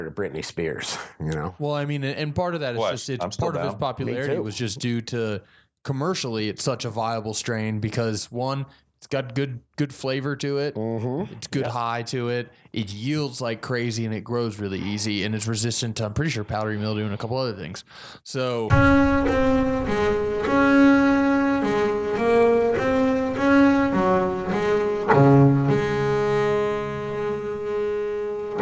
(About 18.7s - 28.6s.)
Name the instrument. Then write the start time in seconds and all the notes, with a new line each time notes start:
double bass
18.70 C#4
19.28 C4
19.87 G#3
20.46 C#4
21.62 G#3
22.17 A#3
22.78 C4
23.37 C#4
23.92 F#3
24.51 G#3
25.13 C#3
25.68 G#3